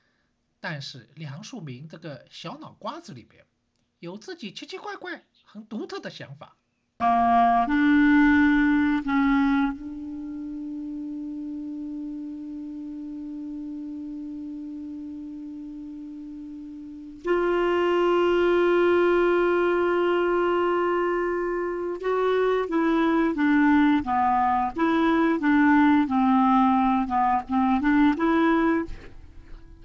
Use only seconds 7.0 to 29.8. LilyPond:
\new Staff \with { instrumentName = "clarinet" } { \time 4/4 \tempo 4 = 88 ais4 d'2 cis'4 | d'1~ | d'1~ | d'2. f'4~ |
f'1~ | f'2 fis'4 e'4 | d'4 b4 e'4 d'4 | c'4. b8 c'8 d'8 e'4 | }